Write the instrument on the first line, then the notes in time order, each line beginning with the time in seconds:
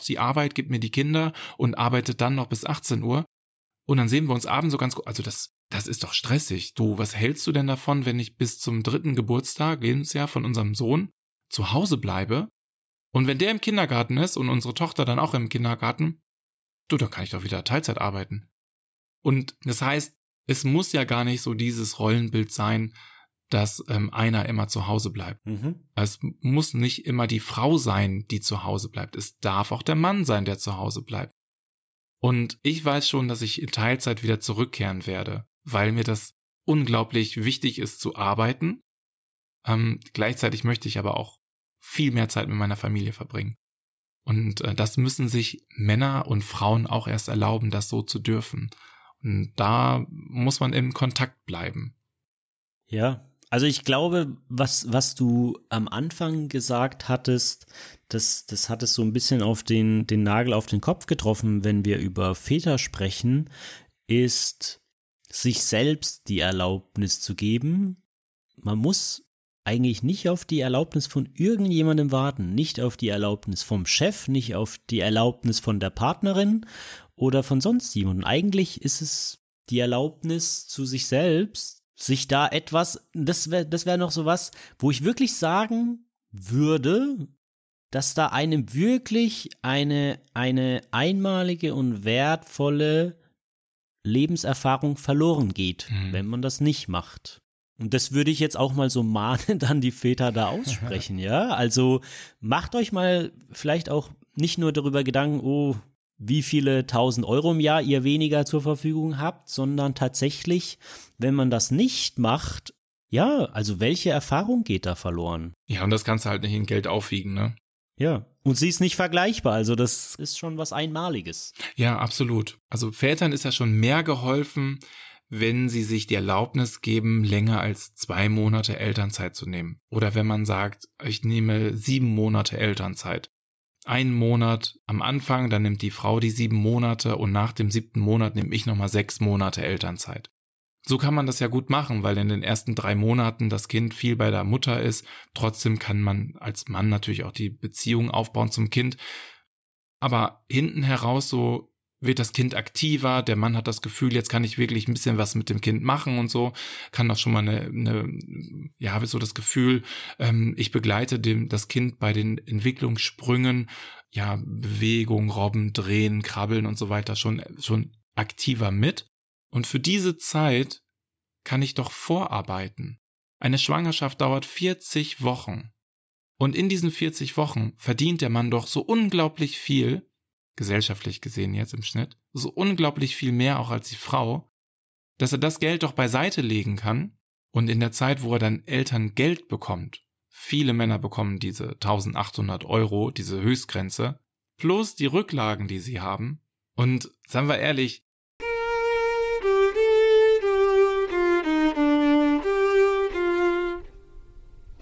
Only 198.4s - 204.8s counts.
violin
198.40 A#4
199.41 G4
199.75 A4
200.41 G4
201.11 F4
201.43 D#4
201.74 D4
202.42 G4
203.13 F4